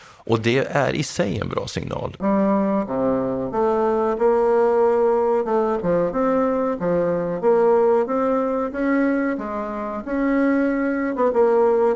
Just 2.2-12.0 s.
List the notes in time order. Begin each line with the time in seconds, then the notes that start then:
2.20 G3
2.86 C3
3.51 A3
4.18 A#3
5.44 A3
5.82 F3
6.12 C4
6.79 F3
7.41 A#3
8.06 C4
8.72 C#4
9.37 G#3
10.05 C#4
11.15 B3
11.33 A#3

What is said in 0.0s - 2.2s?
Och det är i sig en bra signal.